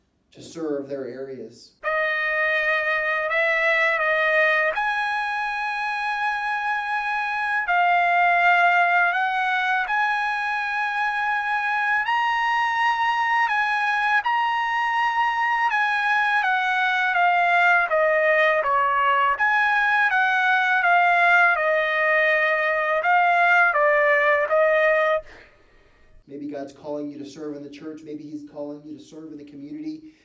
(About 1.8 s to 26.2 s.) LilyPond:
\new Staff \with { instrumentName = "trumpet" } { \time 4/4 \tempo 4 = 82 dis''2 e''4 dis''4 | gis''1 | f''2 fis''4 gis''4~ | gis''2 ais''2 |
gis''4 ais''2 gis''4 | fis''4 f''4 dis''4 cis''4 | gis''4 fis''4 f''4 dis''4~ | dis''4 f''4 d''4 dis''4 | }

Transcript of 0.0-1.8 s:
to serve, there are areas.